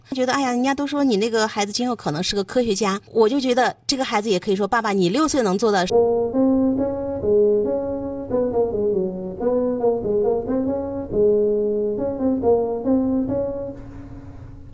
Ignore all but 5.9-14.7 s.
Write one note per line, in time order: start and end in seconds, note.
5.90 6.32 A#3
6.32 6.76 C4
6.77 7.21 C#4
7.21 7.64 G#3
7.64 8.29 C#4
8.30 8.52 B3
8.52 8.72 A#3
8.72 8.93 G#3
8.93 9.36 F#3
9.40 9.80 B3
9.80 10.01 A#3
10.03 10.23 G#3
10.23 10.45 A#3
10.47 10.65 C4
10.65 11.09 C#4
11.11 11.97 G#3
11.97 12.18 C#4
12.18 12.40 C4
12.42 12.84 A#3
12.84 13.27 C4
13.28 13.71 C#4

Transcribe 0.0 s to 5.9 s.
觉得哎呀，人家都说你那个孩子今后可能是个科学家，我就觉得这个孩子也可以说，爸爸，你六岁能做到的。